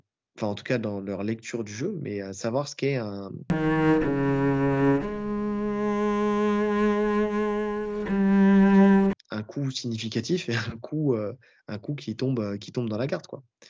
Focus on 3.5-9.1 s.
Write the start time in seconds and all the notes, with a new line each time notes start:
3.50 D#3
4.04 C#3
5.00 G#3
8.08 G3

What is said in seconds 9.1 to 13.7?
un coup significatif et un coup, euh, un coup qui tombe, euh, qui tombe dans la carte, quoi.